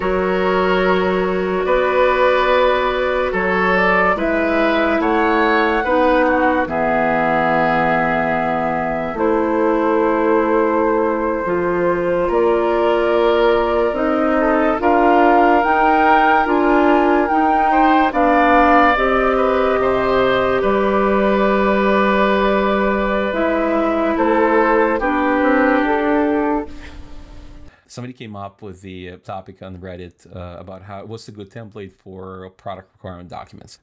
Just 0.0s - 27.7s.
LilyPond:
<<
  \new Staff \with { instrumentName = "flute" } { \time 4/4 \tempo 4 = 72 cis''2 d''2 | cis''8 d''8 e''4 fis''2 | e''2. c''4~ | c''2~ c''8. d''4~ d''16~ |
d''8. dis''4 f''4 g''4 gis''16~ | gis''8. g''4 f''4 dis''4~ dis''16~ | dis''8. d''2.~ d''16 | e''4 c''4 b'4 a'4 | }
  \new Staff \with { instrumentName = "oboe" } { \time 4/4 ais'2 b'2 | a'4 b'4 cis''4 b'8 fis'8 | gis'2. a'4~ | a'2~ a'8. ais'4~ ais'16~ |
ais'4~ ais'16 a'8 ais'2~ ais'16~ | ais'4~ ais'16 c''8 d''4. b'8 c''16~ | c''8. b'2.~ b'16~ | b'4 a'4 g'2 | }
  \new Staff \with { instrumentName = "clarinet" } { \time 4/4 fis'1~ | fis'4 e'2 dis'4 | b2. e'4~ | e'4.~ e'16 f'2~ f'16~ |
f'8. dis'4 f'4 dis'4 f'16~ | f'8. dis'4 d'4 g'4~ g'16~ | g'1 | e'2 d'2 | }
  \new Staff \with { instrumentName = "bassoon" } { \time 4/4 fis2 b2 | fis4 gis4 a4 b4 | e2. a4~ | a4.~ a16 f4 ais4~ ais16~ |
ais8. c'4 d'4 dis'4 d'16~ | d'8. dis'4 b4 c'4 c16~ | c8. g2.~ g16 | gis4 a4 b8 c'8 d'4 | }
>>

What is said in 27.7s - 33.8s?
Somebody came up with the topic on Reddit uh, about how what's a good template for product requirement documents.